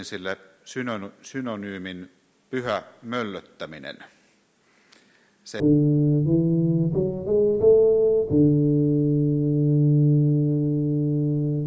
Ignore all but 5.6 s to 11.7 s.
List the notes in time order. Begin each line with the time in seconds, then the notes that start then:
5.60 D3
6.25 E3
6.93 F#3
7.25 G#3
7.60 A3
8.30 D3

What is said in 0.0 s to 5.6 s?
sille synonyymin pyhä möllöttäminen. Se,